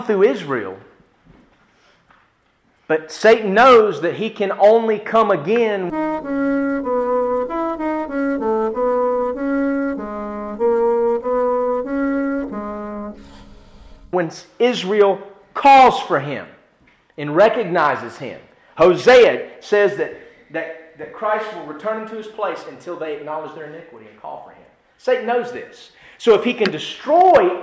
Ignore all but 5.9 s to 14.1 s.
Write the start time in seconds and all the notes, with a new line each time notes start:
5.90 D#4
6.22 C#4
6.82 B3
7.48 E4
7.77 D#4
8.08 C#4
8.39 A3
8.73 B3
9.34 C#4
9.96 G#3
10.57 A#3
11.21 B3
11.83 C#4
12.50 G#3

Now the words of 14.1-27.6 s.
when Israel calls for him and recognizes him. Hosea says that, that, that Christ will return to his place until they acknowledge their iniquity and call for him. Satan knows this. So if he can destroy